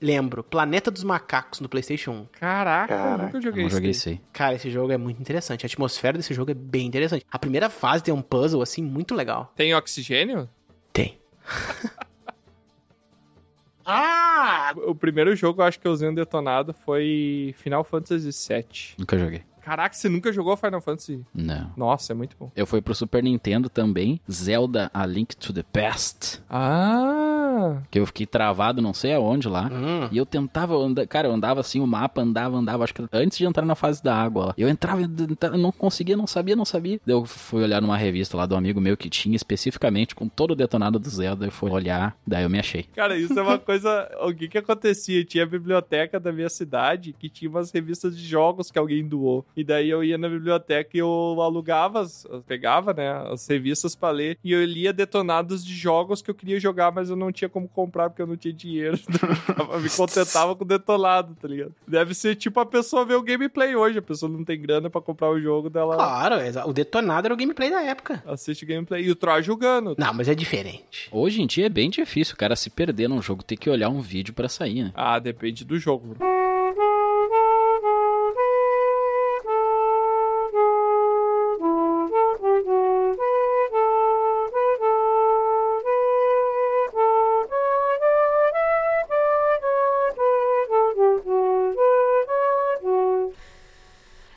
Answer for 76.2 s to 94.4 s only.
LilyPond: \new Staff \with { instrumentName = "saxophone" } { \time 4/4 \tempo 4 = 112 fis'4 gis'4 a'4 gis'4 | b'2 a'2 | gis'2 e'4 a'8 g'8 | fis'4 b'4 a'4. b'8 |
a'2 b'2 | a'4 cis''4 d''4 e''4 | d''4 cis''4 b'4 a'8 g'8 | fis'4 b'4 cis''4 fis'4 | }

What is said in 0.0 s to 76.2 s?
Lembro, Planeta dos Macacos no PlayStation 1. Caraca, eu Caraca, nunca Eu joguei não isso. joguei isso aí. Cara, esse jogo é muito interessante. A atmosfera desse jogo é bem interessante. A primeira fase tem um puzzle, assim, muito legal. Tem oxigênio? Tem. Ah! O primeiro jogo eu acho que eu usei um detonado foi Final Fantasy VII. Nunca joguei. Caraca, você nunca jogou Final Fantasy? Não. Nossa, é muito bom. Eu fui pro Super Nintendo também. Zelda A Link to the Past. Ah! Que eu fiquei travado não sei aonde lá. Hum. E eu tentava andar. Cara, eu andava assim, o mapa andava, andava. Acho que antes de entrar na fase da água lá. Eu entrava, eu não conseguia, não sabia, não sabia. Daí eu fui olhar numa revista lá do amigo meu que tinha especificamente com todo o detonado do Zelda. Eu fui olhar, daí eu me achei. Cara, isso é uma coisa. O que que acontecia? Tinha a biblioteca da minha cidade que tinha umas revistas de jogos que alguém doou. E daí eu ia na biblioteca e eu alugava, eu pegava, né, as revistas pra ler. E eu lia detonados de jogos que eu queria jogar, mas eu não tinha como comprar porque eu não tinha dinheiro. Eu me contentava com detonado, tá ligado? Deve ser tipo a pessoa ver o gameplay hoje. A pessoa não tem grana pra comprar o jogo dela. Claro, o detonado era o gameplay da época. Assiste o gameplay. E o Troy jogando. Não, mas é diferente. Hoje em dia é bem difícil o cara se perder num jogo, ter que olhar um vídeo pra sair, né? Ah, depende do jogo.